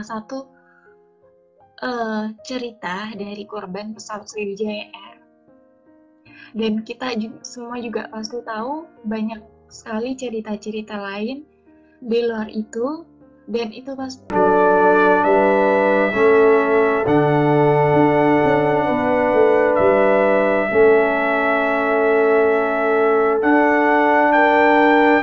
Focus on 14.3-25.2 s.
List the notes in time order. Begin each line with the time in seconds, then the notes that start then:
14.30 F#3 D4 A4 D5
15.24 G3 B4 E5
16.12 A3 C#4 A4
17.06 D3 D4 F#5
17.93 D4
18.44 C#4
18.85 B3 B4
19.33 A3
19.75 G3 E5
20.69 A3 C#4 A4
23.42 D4 F#5
24.32 A#4 G5